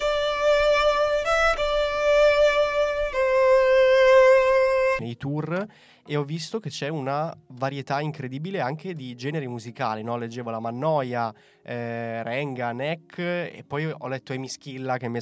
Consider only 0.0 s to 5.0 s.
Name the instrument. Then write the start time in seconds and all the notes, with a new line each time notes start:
violin
0.00 D5
1.24 E5
1.56 D5
3.12 C5